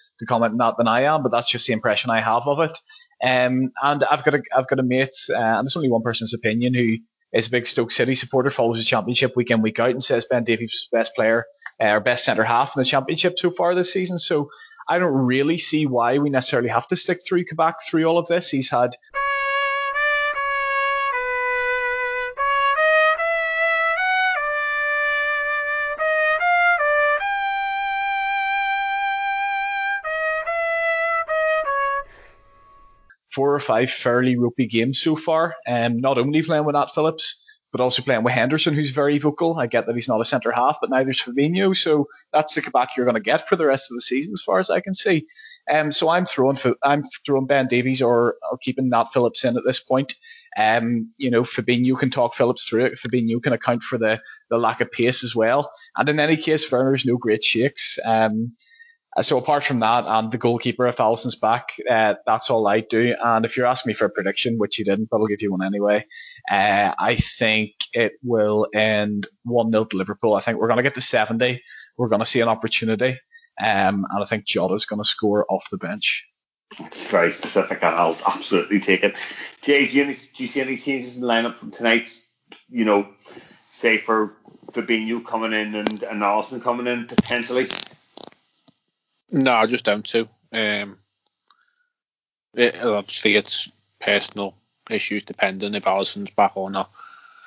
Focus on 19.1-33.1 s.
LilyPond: \new Staff \with { instrumentName = "trumpet" } { \time 4/4 \tempo 4 = 148 cis''2 d''4 cis''4~ | cis''4 b'2. | cis''4 dis''4 e''2 | fis''4 d''2.~ |
d''4 dis''4 f''4 d''4 | g''1~ | g''2. dis''4 | e''2 dis''4 cis''4 | }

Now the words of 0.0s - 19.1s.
to comment on that than I am, but that's just the impression I have of it. Um, and I've got a I've got a mate, uh, and it's only one person's opinion who is a big Stoke City supporter, follows the championship week in, week out, and says Ben Davies best player uh, or best centre half in the championship so far this season. So I don't really see why we necessarily have to stick through Kabak through all of this. He's had